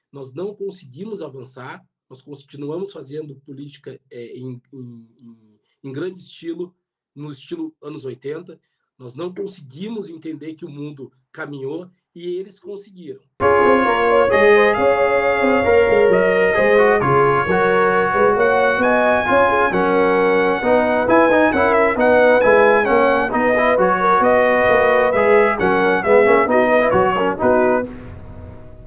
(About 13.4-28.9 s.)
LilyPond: <<
  \new Staff \with { instrumentName = "trumpet" } { \time 4/4 \tempo 4 = 133 cis''2 dis''4 f''4~ | f''2 dis''2 | cis''2. fis''4 | gis''2 fis''2~ |
fis''4 gis''4 fis''8 e''8 fis''4 | gis''4 fis''4 dis''4 cis''4 | dis''2 e''4 fis''4 | e''4 dis''4 cis''4 b'4 | }
  \new Staff \with { instrumentName = "horn" } { \time 4/4 gis'4 ais'8 cis''4 c''8 cis''4~ | cis''2. c''4 | gis'4 ais'4. b'8 cis''4 | dis''4 cis''8 gis'8 ais'2 |
b'2 ais'4 b'4~ | b'4 cis''4 b'4. ais'8 | b'2. ais'4 | gis'4 fis'8 b'4 ais'8 fis'4 | }
  \new Staff \with { instrumentName = "trombone" } { \time 4/4 f'2 gis'2~ | gis'4 ais'2 gis'8 fis'8 | f'4 fis'2.~ | fis'4 f'4 cis'2 |
dis'4 e'8 dis'8 e'4 dis'4 | e'4 cis'4 dis'8 e'8 fis'4~ | fis'2 gis'4 cis'4 | b8 cis'8 dis'8. e'16 fis'8 cis'8 dis'4 | }
  \new Staff \with { instrumentName = "tuba" } { \time 4/4 cis'8 c'8 ais4 gis4 cis'4~ | cis'8 c'8 ais8 gis8 fis4 gis4 | cis4 fis4. gis8 ais4 | b4 cis'4 fis2 |
b4 e'8 dis'8 cis'4 b4 | gis4 ais4 b4 fis4 | b4 ais4 gis4 fis4 | gis8 ais8 b4 fis4 b4 | }
>>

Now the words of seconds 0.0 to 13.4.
Nós não conseguimos avançar, nós continuamos fazendo política é, em, em, em grande estilo, no estilo anos 80. Nós não conseguimos entender que o mundo caminhou e eles conseguiram.